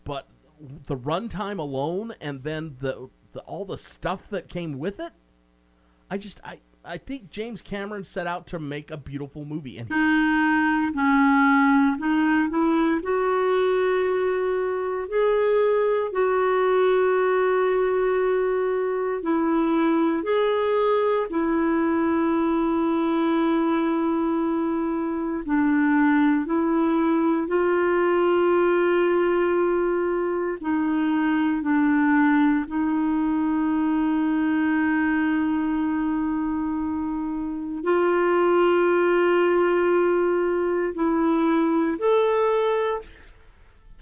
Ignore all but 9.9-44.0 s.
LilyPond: \new Staff \with { instrumentName = "clarinet" } { \time 4/4 \tempo 4 = 58 dis'4 cis'4 dis'8 e'8 fis'4~ | fis'4 gis'4 fis'2~ | fis'4 e'4 gis'4 e'4~ | e'2. d'4 |
e'4 f'2. | dis'4 d'4 dis'2~ | dis'2. f'4~ | f'2 e'4 a'4 | }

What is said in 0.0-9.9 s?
But the runtime alone, and then the, the all the stuff that came with it, I just I I think James Cameron set out to make a beautiful movie, and